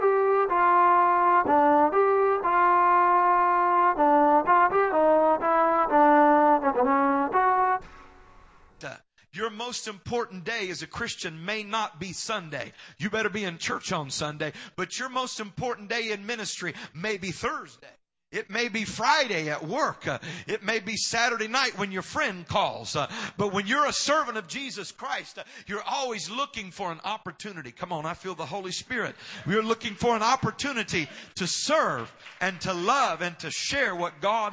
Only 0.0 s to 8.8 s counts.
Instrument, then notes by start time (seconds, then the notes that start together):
trombone
0.00 G4
0.49 F4
1.46 D4
1.92 G4
2.43 F4
3.96 D4
4.46 F4
4.71 G4
4.92 D#4
5.40 E4
5.89 D4
6.61 C#4
6.75 B3
6.83 C#4
7.32 F#4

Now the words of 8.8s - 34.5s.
Uh, your most important day as a Christian may not be Sunday. You better be in church on Sunday, but your most important day in ministry may be Thursday. It may be Friday at work. Uh, it may be Saturday night when your friend calls. Uh, but when you're a servant of Jesus Christ, uh, you're always looking for an opportunity. Come on, I feel the Holy Spirit. We're looking for an opportunity to serve and to love and to share what God